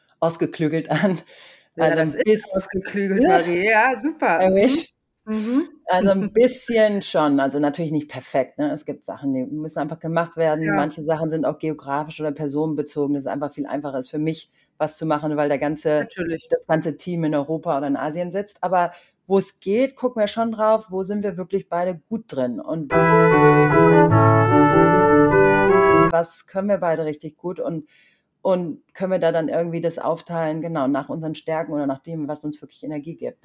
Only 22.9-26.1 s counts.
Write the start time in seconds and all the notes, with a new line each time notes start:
22.90 E3 E4 G4 B4
23.08 A4
23.31 D3 F#4
23.70 E3 E4 G#4
23.91 D4
24.09 A2 C#4 E4 A4
24.47 D3 D4 F#4
24.70 E3 G4
24.89 F#3 A4
25.09 D3
25.30 G3 G4 B4
25.67 F#3 E4 C#5
25.89 E3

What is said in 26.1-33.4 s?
was können wir beide richtig gut und, und können wir da dann irgendwie das aufteilen, genau, nach unseren Stärken oder nach dem, was uns wirklich Energie gibt.